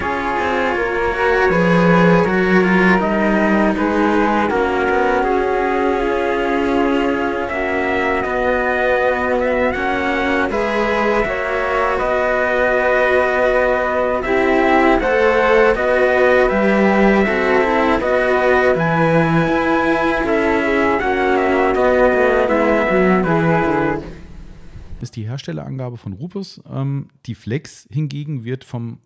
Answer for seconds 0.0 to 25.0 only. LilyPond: <<
  \new Staff \with { instrumentName = "trumpet" } { \time 4/4 \tempo 4 = 80 cis''1 | dis''4 b'4 ais'4 gis'4~ | gis'2 e''4 dis''4~ | dis''8 e''8 fis''4 e''2 |
dis''2. e''4 | fis''4 dis''4 e''2 | dis''4 gis''2 e''4 | fis''8 e''8 dis''4 e''4 b'4 | }
  \new Staff \with { instrumentName = "flute" } { \time 4/4 gis'4 ais'4 b'4 ais'4~ | ais'4 gis'4 fis'2 | f'2 fis'2~ | fis'2 b'4 cis''4 |
b'2. g'4 | c''4 b'2 a'4 | b'2. a'8 gis'8 | fis'2 e'8 fis'8 gis'4 | }
  \new Staff \with { instrumentName = "cello" } { \time 4/4 f'4. fis'8 gis'4 fis'8 f'8 | dis'2 cis'2~ | cis'2. b4~ | b4 cis'4 gis'4 fis'4~ |
fis'2. e'4 | a'4 fis'4 g'4 fis'8 e'8 | fis'4 e'2. | cis'4 b2 e'4 | }
  \new Staff \with { instrumentName = "cello" } { \time 4/4 cis'8 c'8 ais4 f4 fis4 | g4 gis4 ais8 b8 cis'4~ | cis'2 ais4 b4~ | b4 ais4 gis4 ais4 |
b2. c'4 | a4 b4 g4 c'4 | b4 e4 e'4 cis'4 | ais4 b8 a8 gis8 fis8 e8 d8 | }
>>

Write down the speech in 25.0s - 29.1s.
ist die Herstellerangabe von Rupus. Ähm, die Flex hingegen wird vom